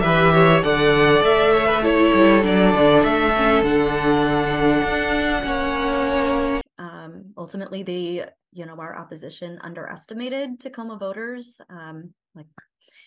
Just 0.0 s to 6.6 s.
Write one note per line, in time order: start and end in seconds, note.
0.00 0.63 E3
0.00 0.63 G4
0.00 0.33 B4
0.00 0.60 E5
0.33 0.63 C#5
0.62 1.21 D3
0.62 1.82 A4
0.62 1.53 D5
0.62 1.23 F#5
1.21 2.11 A3
1.21 1.84 E5
1.53 1.66 C#5
1.66 1.81 B4
1.82 2.42 E4
1.82 5.42 A4
1.82 2.44 C#5
2.13 2.43 G3
2.42 2.73 F#3
2.42 3.32 D4
2.42 3.03 D5
2.73 3.03 D3
3.03 3.62 A3
3.03 3.63 E5
3.36 3.64 C#4
3.62 4.82 D3
3.62 5.42 D4
3.62 6.61 F#5
4.82 5.42 D4
5.42 6.61 A#3
5.42 6.61 C#4
5.42 6.61 C#5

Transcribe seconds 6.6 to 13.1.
um, ultimately the you know, our opposition underestimated Tacoma voters. Um, like,